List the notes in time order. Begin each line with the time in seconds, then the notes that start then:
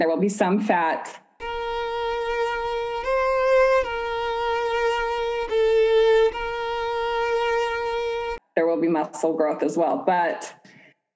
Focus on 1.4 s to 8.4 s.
1.40 A#4
3.04 C5
3.84 A#4
5.49 A4
6.32 A#4